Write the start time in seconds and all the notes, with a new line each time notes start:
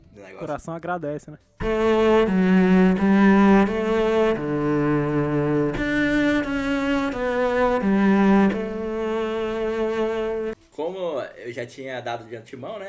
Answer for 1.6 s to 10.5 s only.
1.62 A3
2.27 F#3
2.98 G3
3.67 A3
4.36 D3
5.77 D4
6.44 C#4
7.12 B3
7.81 G3
8.52 A3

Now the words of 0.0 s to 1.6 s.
O negócio. coração agradece, né?